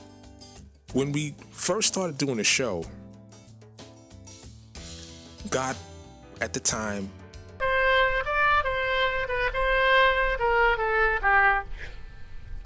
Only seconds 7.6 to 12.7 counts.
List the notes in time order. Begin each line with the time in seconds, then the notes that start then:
7.60 C5
8.25 D5
8.64 C5
9.28 B4
9.53 C5
10.39 A#4
10.77 A4
11.22 G4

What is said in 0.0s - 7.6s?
When we first started doing the show, God, at the time,